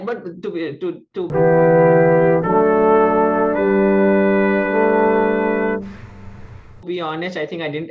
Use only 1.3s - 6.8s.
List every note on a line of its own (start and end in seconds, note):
1.30 2.44 E3
1.30 2.43 B3
1.30 2.43 E4
1.30 2.42 G4
2.42 3.56 F#3
2.42 3.58 A3
2.42 5.83 D4
2.42 3.54 A4
3.54 5.83 G3
3.54 4.69 G3
3.54 5.81 B4
4.69 5.82 A3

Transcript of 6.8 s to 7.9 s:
be honest, I think I didn't